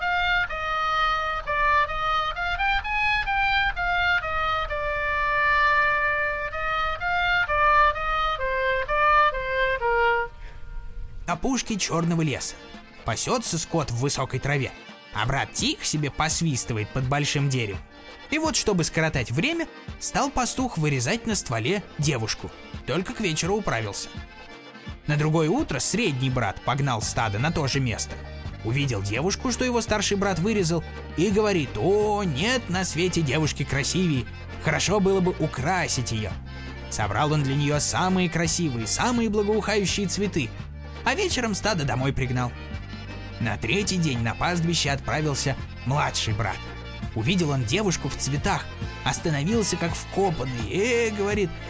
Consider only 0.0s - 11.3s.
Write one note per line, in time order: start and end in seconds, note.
0.00 0.47 F5
0.49 1.42 D#5
1.45 1.87 D5
1.87 2.34 D#5
2.35 2.58 F5
2.58 2.81 G5
2.84 3.26 G#5
3.26 3.72 G5
3.75 4.21 F5
4.21 4.68 D#5
4.69 6.51 D5
6.51 6.98 D#5
7.00 7.46 F5
7.47 7.93 D5
7.93 8.38 D#5
8.38 8.85 C5
8.87 9.32 D5
9.32 9.78 C5
9.80 10.27 A#4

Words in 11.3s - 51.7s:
опушке черного леса. Пасется скот в высокой траве а брат тихо себе посвистывает под большим деревом. И вот, чтобы скоротать время, стал пастух вырезать на стволе девушку. Только к вечеру управился. На другое утро средний брат погнал стадо на то же место. Увидел девушку, что его старший брат вырезал, и говорит, «О, нет на свете девушки красивее, хорошо было бы украсить ее». Собрал он для нее самые красивые, самые благоухающие цветы, а вечером стадо домой пригнал. На третий день на пастбище отправился младший брат. Увидел он девушку в цветах, остановился как вкопанный, э, говорит,